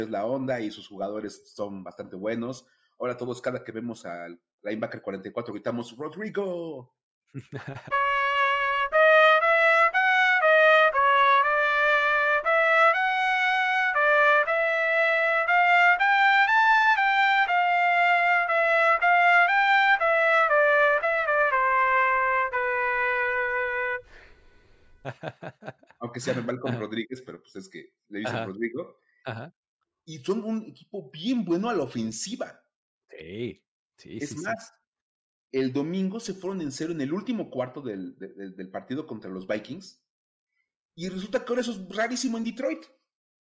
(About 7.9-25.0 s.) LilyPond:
\new Staff \with { instrumentName = "trumpet" } { \time 4/4 \tempo 4 = 119 cis''2 dis''4 e''4 | fis''4 dis''4 cis''4 d''4~ | d''4 e''4 fis''2 | d''4 e''2 f''4 |
g''4 a''4 g''4 f''4~ | f''4 e''4 f''4 g''4 | e''4 d''4 e''8 d''8 c''4~ | c''4 b'2. | }